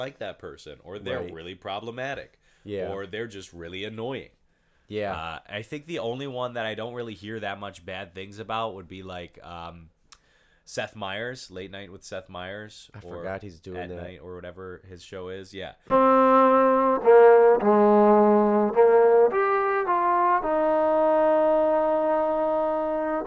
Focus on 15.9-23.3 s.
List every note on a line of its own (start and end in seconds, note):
15.90 17.00 C4
17.03 17.60 A#3
17.60 18.73 G#3
18.73 19.30 A#3
19.31 19.86 G4
19.86 20.42 F4
20.42 23.25 D#4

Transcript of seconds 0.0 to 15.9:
like that person, or they're Right. really problematic, Yeah. or they're just really annoying. yeah, Uh, I think the only one that I don't really hear that much bad things about would be like um, Seth Meyers, Late Night with Seth Meyers. I forgot he's doing at that. night or whatever his show is. Yeah,